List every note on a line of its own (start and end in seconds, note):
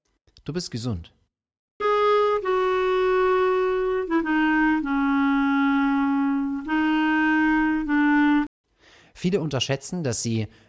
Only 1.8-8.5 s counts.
1.80 2.41 G#4
2.41 4.07 F#4
4.07 4.22 E4
4.22 4.81 D#4
4.81 6.63 C#4
6.65 7.85 D#4
7.85 8.45 D4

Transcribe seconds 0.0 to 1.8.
du bist gesund.